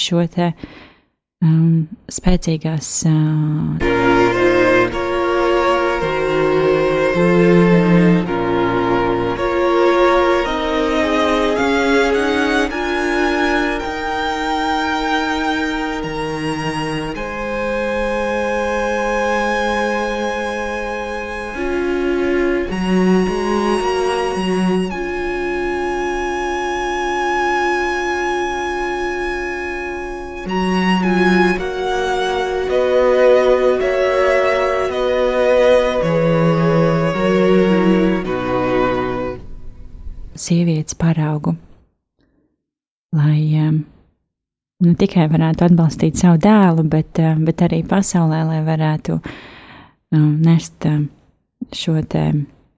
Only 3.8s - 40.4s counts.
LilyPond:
<<
  \new Staff \with { instrumentName = "violin" } { \time 4/4 \tempo 4 = 54 ais'8 c''8 cis''4 c''2 | ais'4 cis''4 dis''4 f''8 fis''8 | gis''4 g''2 ais''4 | gis''1~ |
gis''4 ais''2 gis''4~ | gis''1 | ais''8 gis''8 fis''4 dis''4 e''4 | dis''4 cis''2 b'4 | }
  \new Staff \with { instrumentName = "violin" } { \time 4/4 f'4 ais'2 a'4 | f'4 ais'4. gis'4. | ais'1 | c''1 |
cis''1~ | cis''1~ | cis''2 b'4 cis''4 | b'2 ais'4 fis'4 | }
  \new Staff \with { instrumentName = "viola" } { \time 4/4 cis'8 dis'8 f'4 fis'4 f'8 dis'8 | cis'4 f'4 dis'4 cis'8 dis'8 | f'4 dis'2.~ | dis'1 |
f'4 fis'2 f'4~ | f'1 | fis'8 f'8 fis'2.~ | fis'4 gis'4 fis'8 e'8 dis'4 | }
  \new Staff \with { instrumentName = "cello" } { \time 4/4 ais,4 ais4 dis4 f4 | ais,4 ais4 c'4 cis'4 | d'4 dis'2 dis4 | gis1 |
cis'4 fis8 gis8 ais8 fis8 cis'4~ | cis'1 | fis4 ais4 b4 ais4 | b4 e4 fis4 b,4 | }
>>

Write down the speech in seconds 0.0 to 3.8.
šo te um, spēcīgās uh,